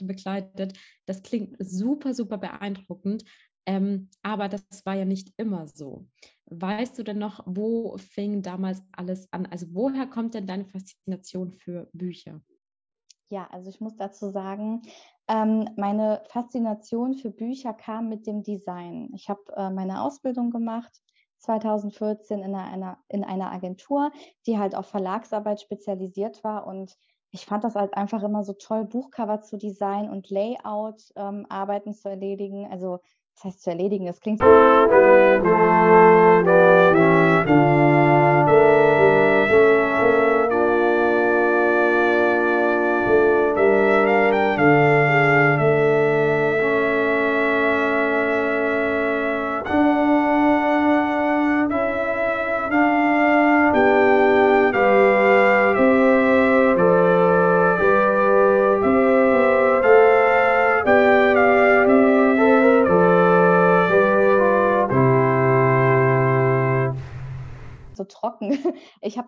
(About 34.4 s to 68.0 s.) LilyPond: <<
  \new Staff \with { instrumentName = "trumpet" } { \time 4/4 \tempo 4 = 59 a'8 b'8 c''4 d''8 e''8 f''4 | e''2 d''2~ | d''4 e''8 f''16 g''16 f''4 e''4~ | e''2. fis''4~ |
fis''4 e''4 f''4 g''4 | f''4 e''4 d''2 | e''4 f''4 g''8 f''8 e''4 | d''2 c''2 | }
  \new Staff \with { instrumentName = "horn" } { \time 4/4 e'4 a'4 g'4 f'4 | ais'4 a'4 f'2~ | f'4 ais'4 a'8 gis'8 a'4~ | a'1~ |
a'2. g'4 | b'4 c''2 b'4 | c''2 d''4. c''8~ | c''4 b'4 g'2 | }
  \new Staff \with { instrumentName = "trombone" } { \time 4/4 c'8 b8 a4 b8 cis'8 d'4~ | d'4 cis'4 d'2~ | d'1 | cis'2. d'4~ |
d'4 e'4 d'2 | g'2 a'4 g'4~ | g'4 a'4 g'4. a'16 ais'16 | a'4 g'8 f'8 e'2 | }
  \new Staff \with { instrumentName = "tuba" } { \time 4/4 a8 g8 f4. e8 d4 | a8 g8 a8 ais2~ ais8~ | ais8 a8 g4 d4 a4~ | a2. d'4~ |
d'4 cis'4 d'4 b4 | g4 c'4 f4 g4 | c'8 b8 a4 b4 c'4 | f4 g4 c2 | }
>>